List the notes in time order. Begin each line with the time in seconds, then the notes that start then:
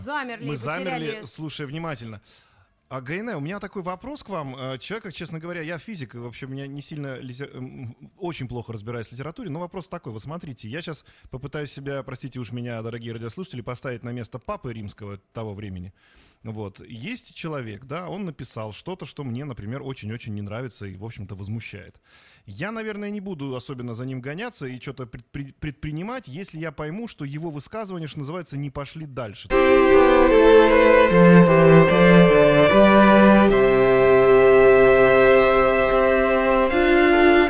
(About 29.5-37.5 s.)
29.50 C4 E4 G4 C5
29.92 B3
30.29 A3 A4
30.69 B4
31.09 F3 A4 C5
31.46 E3 G4
31.88 F3 A4 D5
32.29 D3
32.69 G3 G4 B4
33.49 C3 C5 E5
35.91 C4
36.69 D4 F4 F5
37.11 A4